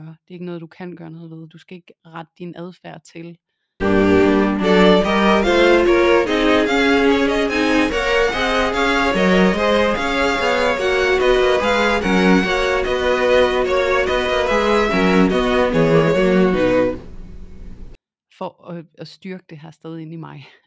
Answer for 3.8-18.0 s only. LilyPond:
<<
  \new Staff \with { instrumentName = "violin" } { \time 4/4 \tempo 4 = 146 g'2 d''4 dis''4 | f''4 cis''4 dis''4 f''4 | cis''8 dis''8 gis''4 fis''2 | f''4 dis''2 f''4~ |
f''4 fis''4 dis''4 f''4 | fis''2 dis''2 | cis''4 dis''4 e''2 | dis''4 cis''2 b'4 | }
  \new Staff \with { instrumentName = "violin" } { \time 4/4 d'2 a'4 ais'4 | c''4 ais'4 gis'2~ | gis'2 cis''4 dis''4 | cis''2 c''4 cis''4~ |
cis''2 b'2 | ais'4 cis''4 b'2 | cis''4 b'2 ais'4 | fis'4 gis'4 fis'2 | }
  \new Staff \with { instrumentName = "viola" } { \time 4/4 ais2 d'4 g'4 | f'2 dis'4 cis'4~ | cis'4 dis'4 ais'4 gis'4~ | gis'4 ais'4 gis'2~ |
gis'4 fis'2 gis'4 | cis'4 fis'2.~ | fis'2 gis'4 cis'4 | b4. ais16 gis16 ais4 dis'4 | }
  \new Staff \with { instrumentName = "cello" } { \time 4/4 g,4 g4 fis4 g4 | a4 ais4 c'4 cis'4~ | cis'4 c'4 ais4 c'4 | cis'4 fis4 gis4 cis'4 |
b4 ais4 b8 ais8 gis4 | fis4 ais4 b2 | ais4 b8 ais8 gis4 fis4 | b4 e4 fis4 b,4 | }
>>